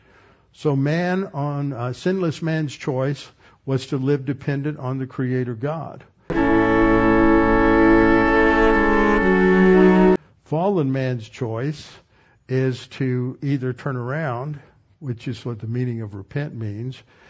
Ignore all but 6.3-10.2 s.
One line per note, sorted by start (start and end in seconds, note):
6.30 8.26 A2
6.30 9.69 C#4
6.30 9.22 E4
6.30 10.16 A4
8.26 8.74 A3
8.74 9.21 G#3
9.21 10.16 F#3
9.21 10.16 F#4
9.70 10.16 D#4